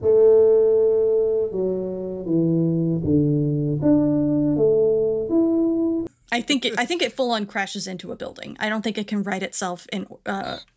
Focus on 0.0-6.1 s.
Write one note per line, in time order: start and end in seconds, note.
0.01 1.51 A3
1.51 2.25 F#3
2.25 3.01 E3
3.03 3.79 D3
3.82 4.56 D4
4.56 5.29 A3
5.29 6.05 E4